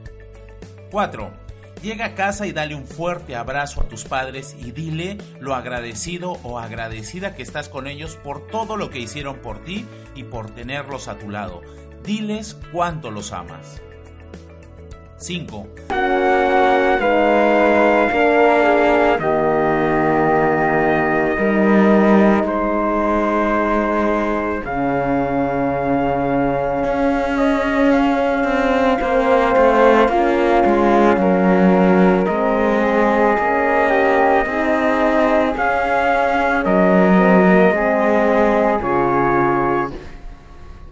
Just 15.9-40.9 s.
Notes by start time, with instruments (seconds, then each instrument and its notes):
15.90 cello A#3, horn C#4, flute F#4, trumpet F#5
16.98 cello G#3, horn D#4, flute B4, trumpet F5
18.09 cello A#3, horn D4, flute A#4
18.62 flute G#4
19.18 cello D#3, horn A#3, flute G4, trumpet D#5
21.37 cello G3, horn D#4, flute A#4
22.43 cello G#3, flute G#4, trumpet C5
24.64 cello C#3, horn C#4, trumpet F5
26.83 cello C#4
27.37 trumpet D#5
27.91 trumpet F5
28.43 cello C4
29.00 cello A#3, horn C4, flute C5
29.56 cello A3
30.08 cello A#3, horn C#4, flute F4
30.65 cello G#3
31.16 cello F#3, flute A#4
32.25 cello G#3, horn C4, trumpet D#5
32.80 flute G#4
33.37 cello A#3, horn C#4
33.88 flute G4
34.45 cello C4, horn D#4, flute G#4
35.56 horn C#4, cello C#4, trumpet F5
36.64 cello F#3, flute A#4, trumpet D#5
37.16 horn C4
37.47 horn A#3
37.70 cello G#3, horn C4, flute G#4
38.80 cello C#3, horn F4, trumpet C#5